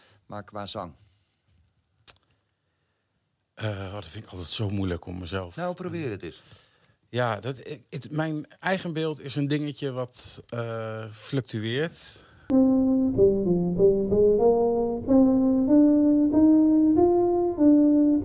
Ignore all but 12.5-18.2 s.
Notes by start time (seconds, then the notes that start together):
12.50 C4
13.16 G3
13.44 F3
13.77 G3
14.10 G#3
14.38 A#3
15.07 C4
15.67 D4
16.32 D#4
16.96 F4
17.57 D4